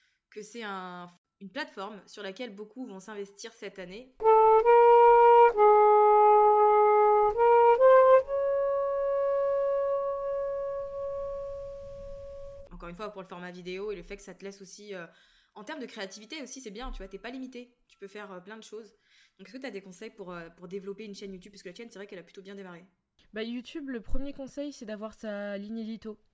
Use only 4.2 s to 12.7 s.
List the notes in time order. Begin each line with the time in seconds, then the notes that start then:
4.20 A4
4.62 A#4
5.53 G#4
7.33 A#4
7.77 C5
8.22 C#5